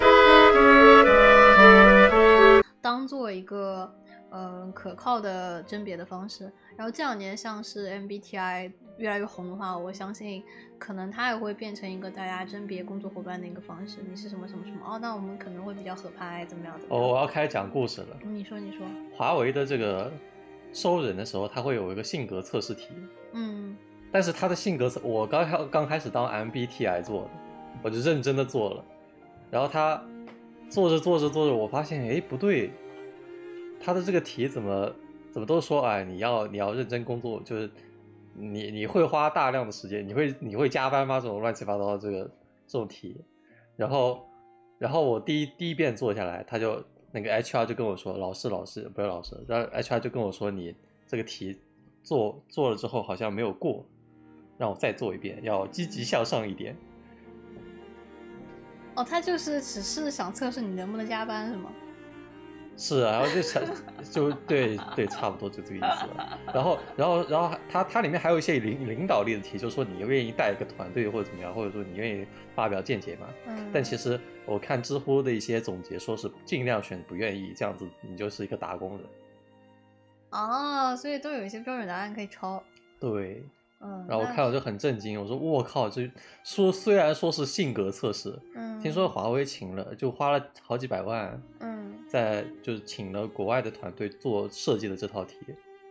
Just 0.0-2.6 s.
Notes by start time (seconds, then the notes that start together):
0.00 E4 G#4 B4 E5
0.26 D#4
0.53 C#4 C#5
0.79 A4
1.03 G#3 B4 D5
1.55 G3 A4
1.85 B4
2.09 A3 A4 C#5
2.38 G4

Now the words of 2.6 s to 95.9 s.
当做一个呃可靠的甄别的方式。然后这两年像是 MBTI 越来越红的话，我相信 可能它也会变成一个大家甄别工作伙伴的一个方式。你是什么什么什么哦，那我们可能会比较合拍，怎么样？怎么样？哦，我要开始讲故事了。你说，你说。华为的这个收人的时候，它会有一个性格测试题。嗯。但是他的性格测，我刚开刚开始当 MBTI 做的。我就认真的做了，然后他做着做着做着，我发现哎不对，他的这个题怎么怎么都说哎你要你要认真工作，就是你你会花大量的时间，你会你会加班吗？这种乱七八糟的这个这种题，然后 然后我第一第一遍做下来，他就那个 HR 就跟我说老师老师不是老师，然后 HR 就跟我说你 这个题做做了之后好像没有过，让我再做一遍，要积极向上一点。哦，他就是只是想测试你能不能加班，是吗？是啊，然后就想，就对对，差不多就这个意思了。然后，然后，然后他他里面还有一些领领导力的题，就是说你愿意带一个团队或者怎么样，或者说你愿意发表见解嘛。嗯。但其实我看知乎的一些总结，说是尽量选不愿意，这样子你就是一个打工人。哦，所以都有一些标准答案可以抄。对。嗯，然后我看到就很震惊，我说我靠，这说虽然说是性格测试，嗯，听说华为请了就花了好几百万，嗯，在就是请了国外的团队做设计的这套题，